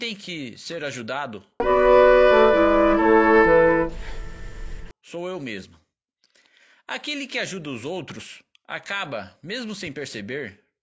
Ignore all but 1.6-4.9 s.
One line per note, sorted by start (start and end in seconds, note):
1.60 2.52 F#4
1.60 2.96 B4
1.60 2.99 D5
1.66 2.30 B3
2.30 2.52 A3
2.52 2.99 G#3
2.52 3.88 E4
2.97 3.44 A3
2.97 3.88 A4
2.97 3.44 C#5
3.44 3.89 E3
3.44 3.91 B4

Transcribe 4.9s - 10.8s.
sou eu mesmo. Aquele que ajuda os outros acaba, mesmo sem perceber,